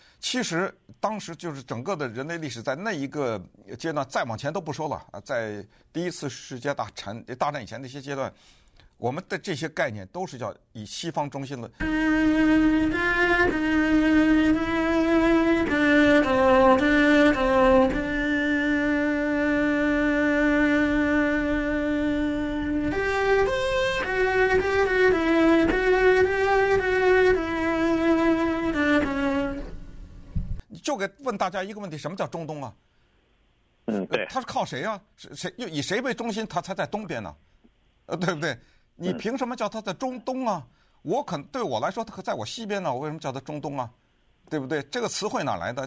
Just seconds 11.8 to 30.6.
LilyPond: \new Staff \with { instrumentName = "cello" } { \time 4/4 \tempo 4 = 108 dis'2 f'4 dis'4~ | dis'4 e'2 d'4 | c'4 d'4 c'4 d'4~ | d'1~ |
d'1 | g'4 c''4 fis'4 g'8 fis'8 | e'4 fis'4 g'4 fis'4 | e'2~ e'8 d'8 cis'4 | }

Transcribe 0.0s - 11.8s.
其实当时就是整个的人类历史在那一个阶段，再往前都不说了啊，在第一次世界大战大战以前那些阶段，我们的这些概念都是叫以西方中心论。